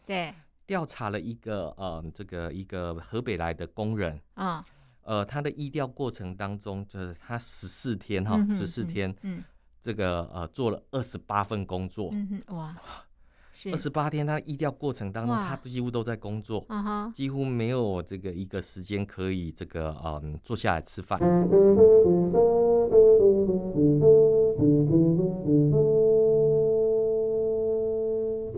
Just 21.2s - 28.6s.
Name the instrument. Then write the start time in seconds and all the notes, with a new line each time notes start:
tuba
21.20 F3
21.50 G3
21.76 A3
22.04 F3
22.33 A#3
22.91 A3
23.18 G3
23.46 F#3
23.74 D3
24.00 A3
24.58 D3
24.89 E3
25.16 F#3
25.45 D3
25.71 A3